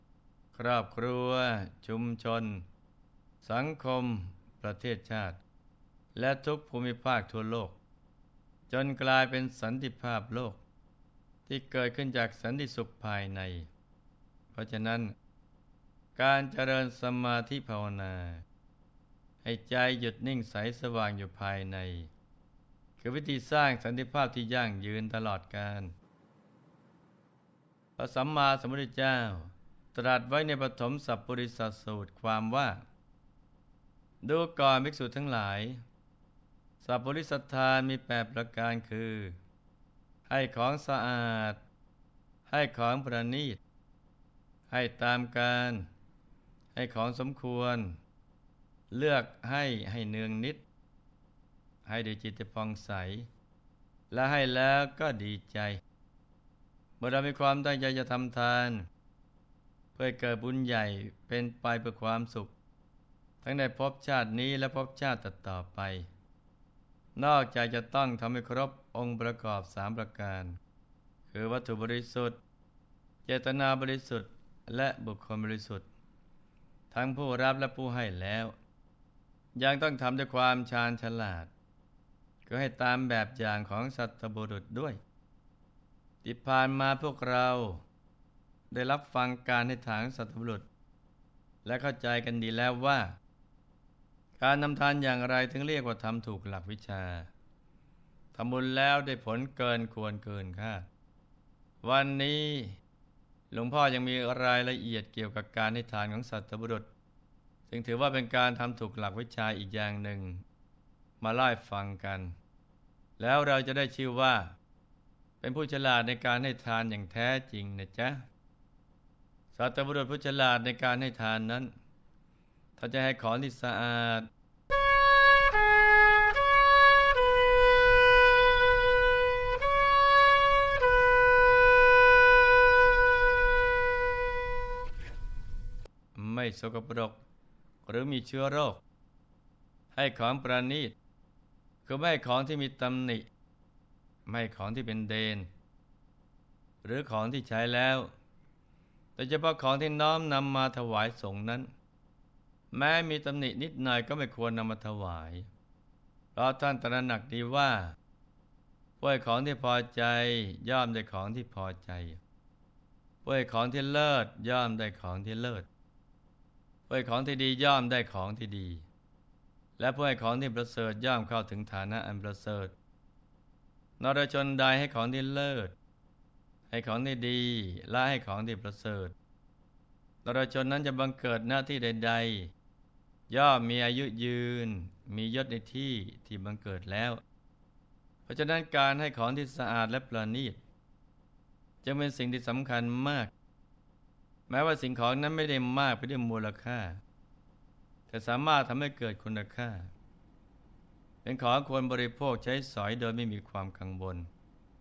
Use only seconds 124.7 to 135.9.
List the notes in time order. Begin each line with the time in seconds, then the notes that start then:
124.70 C#5
125.53 G#4
126.34 C#5
127.15 B4
129.61 C#5
130.80 B4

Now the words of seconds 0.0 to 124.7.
ครอบครัวชุมชนสังคมประเทศชาติและทุกภูมิภาคทั่วโลกจนกลายเป็นสันติภาพโลกที่เกิดขึ้นจากสันติสุขภายในเพราะฉะนั้นการเจริญสมาธิภาวนาให้ใจหยุดนิ่งใสสว่างอยู่ภายในคือวิธีสร้างสันติภาพที่ยั่งยืนตลอดกาลพระสัมมาสัมพุทธเจ้าตรัสไว้ในปฐมสัพปริสัสูตรความว่าดูก่อนภิกษุทั้งหลายสัพปริสัทธานมีแปดประการคือให้ของสะอาดให้ของประณีตให้ตามการให้ของสมควรเลือกให้ให้เนืองนิดให้ด้วยจิตพองใสและให้แล้วก็ดีใจมื่อเรามีความตั้งใจจะทำทานเพื่อเกิดบุญใหญ่เป็นไปเพื่อความสุขทั้งในภพชาตินี้และภพชาติต่อไปนอกจากจะต้องทำให้ครบองค์ประกอบสามประการคือวัตถุบริสุทธิ์เจตนาบริสุทธิ์และบุคคลบริสุทธิ์ทั้งผู้รับและผู้ให้แล้วยังต้องทำด้วยความชาญฉลาดก็ให้ตามแบบอย่างของสัตบุรุษด้วยที่ผ่านมาพวกเราได้รับฟังการในทางสัตว์บุรุษและเข้าใจกันดีแล้วว่าการนำทานอย่างไรถึงเรียกว่าทำถูกหลักวิชาทำบุญแล้วได้ผลเกินควรเกินคาดวันนี้หลวงพ่อยังมีรายละเอียดเกี่ยวกับการให้ทานของสัตว์บุรุษซึ่งถือว่าเป็นการทำถูกหลักวิชาอีกอย่างหนึ่งมาไล่ฟังกันแล้วเราจะได้ชื่อว่าเป็นผู้ฉลาดในการให้ทานอย่างแท้จริงนะจ๊ะสัตบุรุษผู้ฉลาดในการให้ทานนั้นถ้าจะให้ของที่สะอาด